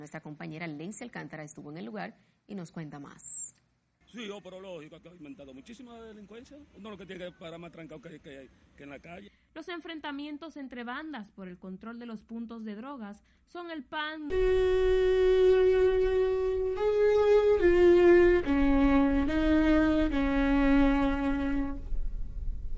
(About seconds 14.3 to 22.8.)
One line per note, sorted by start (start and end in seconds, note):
14.30 16.76 F#4
16.76 17.60 G#4
17.60 18.43 F4
18.44 19.27 C#4
19.27 20.10 D#4
20.10 21.77 C#4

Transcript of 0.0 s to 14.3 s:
Nuestra compañera Lacey Alcántara estuvo en el lugar y nos cuenta más. Sí, oh, pero lógico ha aumentado muchísima delincuencia. Uno lo que tiene que parar más trancado que en la calle. Los enfrentamientos entre bandas por el control de los puntos de drogas son el pan